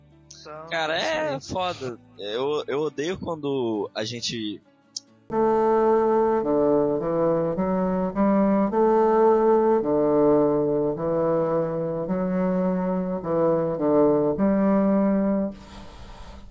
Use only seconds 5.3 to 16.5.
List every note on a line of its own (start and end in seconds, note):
5.30 6.43 A3
6.43 6.99 D3
6.99 7.55 E3
7.55 8.12 F#3
8.14 8.70 G3
8.70 9.81 A3
9.81 10.94 D3
10.96 12.07 E3
12.07 13.20 F#3
13.22 13.77 E3
13.77 14.34 D3
14.37 15.50 G3